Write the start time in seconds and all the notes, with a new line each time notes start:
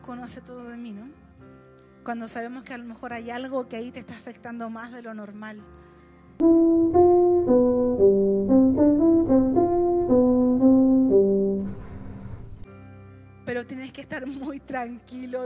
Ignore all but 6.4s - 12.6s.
6.40 E4
6.94 F4
7.47 B3
7.98 G3
8.48 C4
8.77 D4
8.98 E4
9.28 C4
9.55 F4
10.09 B3
10.59 C4
11.09 G3